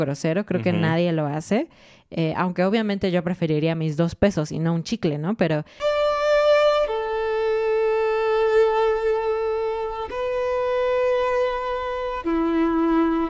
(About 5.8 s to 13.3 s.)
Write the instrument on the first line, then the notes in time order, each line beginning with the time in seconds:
violin
5.80 D5
6.87 A4
10.10 B4
12.24 E4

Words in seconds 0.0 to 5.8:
grosero, creo que nadie lo hace, eh, aunque obviamente yo preferiría mis dos pesos y no un chicle, ¿no? Pero